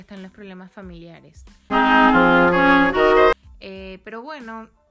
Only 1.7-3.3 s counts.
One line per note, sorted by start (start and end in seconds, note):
1.70 2.09 G#3
1.70 2.53 C4
1.70 2.11 D#4
1.70 2.51 G#4
2.11 2.93 F3
2.11 2.51 F4
2.51 2.90 C#4
2.51 2.92 G#4
2.51 2.92 C#5
2.90 3.33 D#3
2.90 3.31 F#4
2.90 3.15 A#4
2.90 3.33 D#5
3.15 3.33 C5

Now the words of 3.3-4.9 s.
Eh, pero bueno,